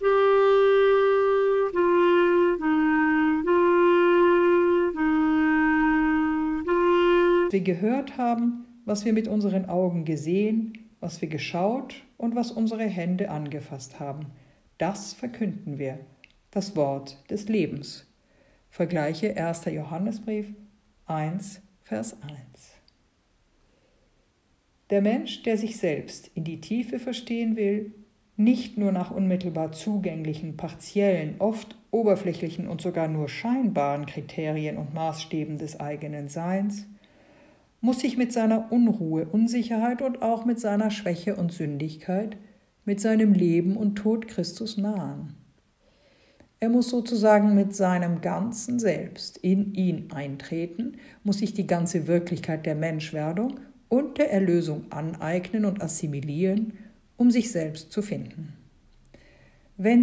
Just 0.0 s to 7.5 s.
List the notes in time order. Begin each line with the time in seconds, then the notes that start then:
0.00 G4
1.73 F4
2.58 D#4
3.43 F4
4.92 D#4
6.65 F4